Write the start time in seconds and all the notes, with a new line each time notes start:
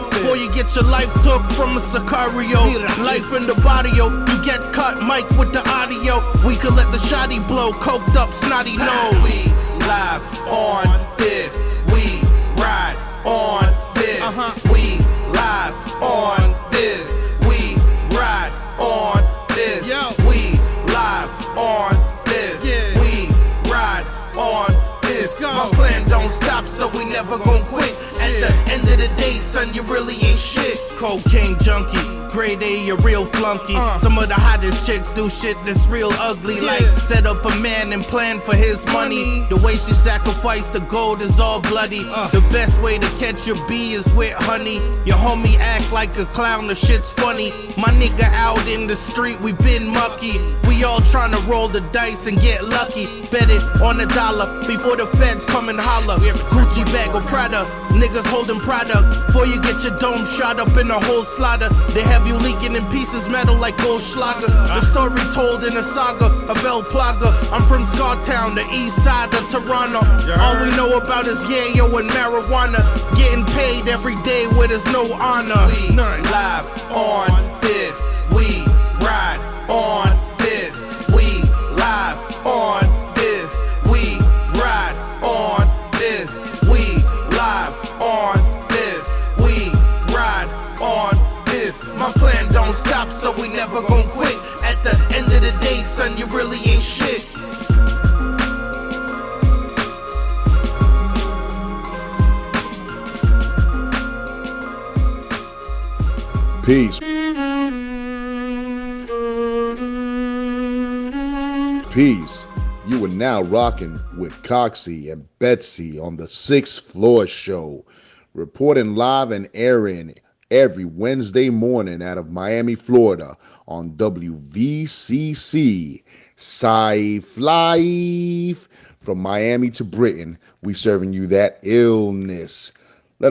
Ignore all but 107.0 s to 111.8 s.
107.01 D#4
107.34 C#4
107.69 B3
109.08 A#3
109.77 B3
111.12 C#4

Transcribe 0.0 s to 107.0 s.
Before you get your life took from a Sicario. Life in the body, yo. You get cut, Mike with the audio. We could let the shoddy blow, coked up, snotty nose. We live on this. We ride on this. uh-huh. We live on this. We ride on this. We live on this. We ride on this. My plan don't stop, so we never gon' quit. The end of the day, son, you really ain't shit. Cocaine junkie, grade A, a real flunky. Uh. Some of the hottest chicks do shit that's real ugly, like set up a man and plan for his money. The way she sacrificed the gold is all bloody. Uh. The best way to catch your bee is with honey. Your homie act like a clown, the shit's funny. My nigga out in the street, we been mucky. We all tryna roll the dice and get lucky. Bet it on a dollar before the feds come and holler. Gucci bag or Prada, niggas holding product. Before you get your dome shot up in a whole slaughter, they have you leaking in pieces metal like gold Goldschlager. The story told in a saga of El Plaga. I'm from Scartown, the east side of Toronto. All we know about is yayo and marijuana. Getting paid every day where there's no honor. We live on this. We ride on End of the day, son, you really ain't shit. Peace,